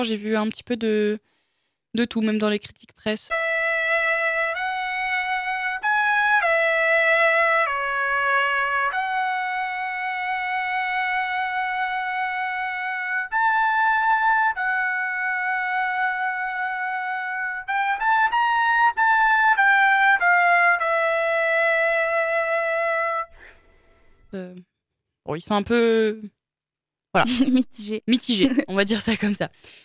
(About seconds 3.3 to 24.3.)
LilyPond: \new Staff \with { instrumentName = "trumpet" } { \time 4/4 \tempo 4 = 96 e''2 fis''2 | gis''4 e''2 cis''4~ | cis''4 fis''2.~ | fis''1 |
a''2 fis''2~ | fis''2. g''8 a''8 | ais''4 a''4 g''4 f''4 | e''1 | }